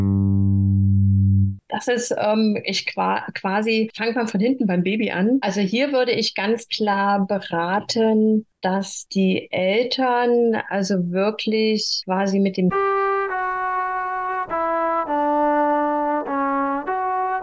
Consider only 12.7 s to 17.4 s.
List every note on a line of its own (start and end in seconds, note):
12.70 13.29 G4
13.29 14.48 F#4
14.50 15.06 E4
15.06 16.25 D4
16.26 16.86 C#4
16.86 17.42 F#4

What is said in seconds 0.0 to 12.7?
Das ist, ähm, ich quasi, fangt man von hinten beim Baby an. Also hier würde ich ganz klar beraten, dass die Eltern also wirklich quasi mit dem